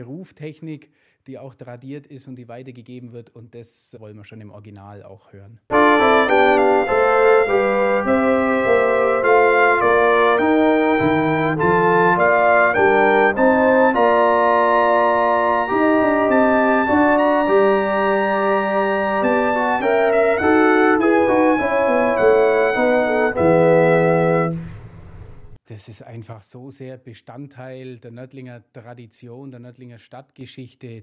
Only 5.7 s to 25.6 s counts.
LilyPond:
<<
  \new Staff \with { instrumentName = "trumpet" } { \time 4/4 \tempo 4 = 102 d''4 g''8 f''2~ f''8 | e''2 f''4 d''4 | g''2 a''4 f''4 | g''4 a''4 ais''2~ |
ais''2 a''4. ais''8~ | ais''2. a''4 | g''8 e''8 fis''4 gis''2 | fis''2 e''2 | }
  \new Staff \with { instrumentName = "horn" } { \time 4/4 a'4 g'4 c''4 b'4 | c''2. ais'4~ | ais'2 a'4 d''4 | ais'4 c''4 d''2~ |
d''4 dis''2 d''4~ | d''1 | e''4 fis'4 b'4 cis''4~ | cis''4 b'8 a'8 gis'2 | }
  \new Staff \with { instrumentName = "trombone" } { \time 4/4 f'8 e'8 d'4 a'4 g'4~ | g'2 f'2 | dis'4 e'4 f'2 | d'4 dis'4 f'2~ |
f'4 g'2 fis'4 | g'2.~ g'8 fis'8 | ais'4 a'4 gis'8 fis'8 e'4~ | e'4 dis'4 b2 | }
  \new Staff \with { instrumentName = "tuba" } { \time 4/4 d'8 c'8 b4 a4 g4 | c'4 ais4 a4 ais4 | dis'4 dis4 f4 ais4 | g4 c'4 ais2~ |
ais4 dis'8 d'8 c'4 d'4 | g2. b4 | cis'4 dis'4 e'8 dis'8 cis'8 b8 | a4 b4 e2 | }
>>